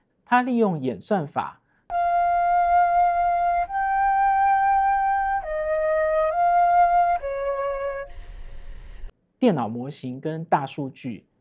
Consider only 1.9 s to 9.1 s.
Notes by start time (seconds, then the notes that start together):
1.90 F5
3.67 G5
5.43 D#5
6.30 F5
7.20 C#5